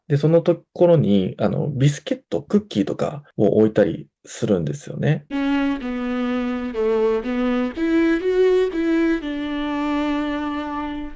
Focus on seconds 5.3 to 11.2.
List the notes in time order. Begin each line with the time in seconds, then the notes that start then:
5.30 C#4
5.81 B3
6.74 A3
7.23 B3
7.76 E4
8.20 F#4
8.73 E4
9.21 D4